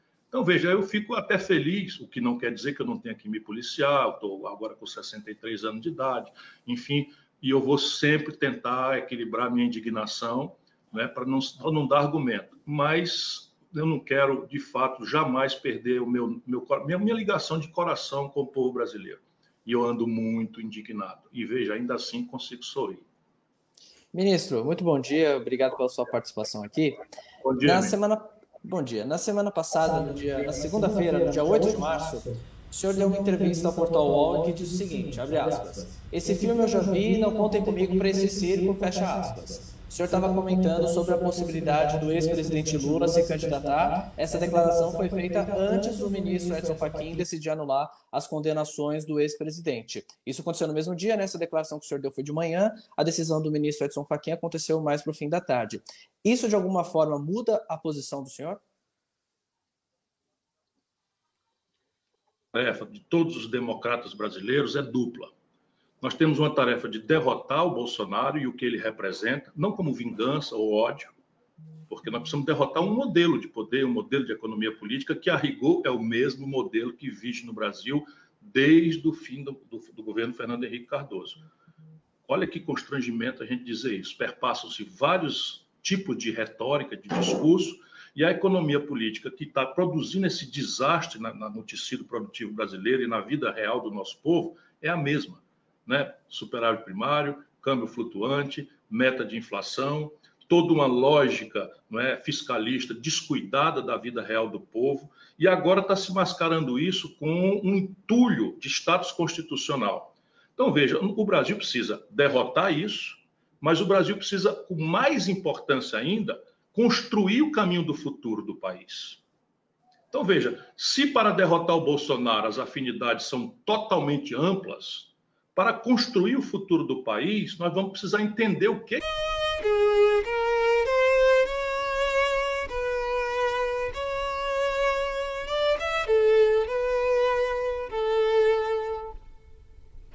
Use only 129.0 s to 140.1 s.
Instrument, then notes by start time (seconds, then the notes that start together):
violin
129.00 D#5
129.63 G#4
130.25 A#4
130.85 C5
131.45 C#5
132.69 B4
133.94 C#5
135.47 D5
135.79 E5
136.07 A4
136.67 B4
137.89 A4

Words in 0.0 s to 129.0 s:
Então, veja, eu fico até feliz, o que não quer dizer que eu não tenha que me policiar, estou agora com 63 anos de idade, enfim, e eu vou sempre tentar equilibrar minha indignação, né, para não, não dar argumento. Mas eu não quero, de fato, jamais perder o meu, meu minha, minha ligação de coração com o povo brasileiro. E eu ando muito indignado. E veja, ainda assim consigo sorrir. Ministro, muito bom dia, obrigado pela sua participação aqui. Bom dia. Na semana Bom dia. Na semana passada, no dia, na segunda-feira, no dia 8 de março, o senhor deu uma entrevista ao portal UOL que diz o seguinte, abre aspas, esse filme eu já vi, não contem comigo para esse circo, fecha aspas. O senhor estava comentando sobre a possibilidade do ex-presidente Lula se candidatar. Essa declaração foi feita antes do ministro Edson Fachin decidir anular as condenações do ex-presidente. Isso aconteceu no mesmo dia, né? Essa declaração que o senhor deu foi de manhã. A decisão do ministro Edson Fachin aconteceu mais para o fim da tarde. Isso, de alguma forma, muda a posição do senhor? Tarefa de todos os democratas brasileiros é dupla nós temos uma tarefa de derrotar o Bolsonaro e o que ele representa, não como vingança ou ódio, porque nós precisamos derrotar um modelo de poder, um modelo de economia política que, a rigor, é o mesmo modelo que vige no Brasil desde o fim do, do, do governo Fernando Henrique Cardoso. Olha que constrangimento a gente dizer isso. Perpassam-se vários tipos de retórica, de discurso, e a economia política que está produzindo esse desastre na, na, no tecido produtivo brasileiro e na vida real do nosso povo é a mesma né? superávit primário, câmbio flutuante, meta de inflação, toda uma lógica não é, fiscalista descuidada da vida real do povo, e agora está se mascarando isso com um entulho de status constitucional. Então, veja, o Brasil precisa derrotar isso, mas o Brasil precisa, com mais importância ainda, construir o caminho do futuro do país. Então, veja, se para derrotar o Bolsonaro as afinidades são totalmente amplas, para construir o futuro do país, nós vamos precisar entender o que